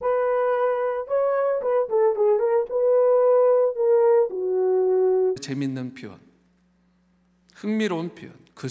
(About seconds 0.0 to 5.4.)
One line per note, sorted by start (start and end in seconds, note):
0.01 1.07 B4
1.07 1.61 C#5
1.62 1.88 B4
1.89 2.15 A4
2.15 2.39 G#4
2.39 2.65 A#4
2.69 3.75 B4
3.75 4.29 A#4
4.30 5.36 F#4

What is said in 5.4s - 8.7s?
재밌는 표현. 흥미로운 표현. 그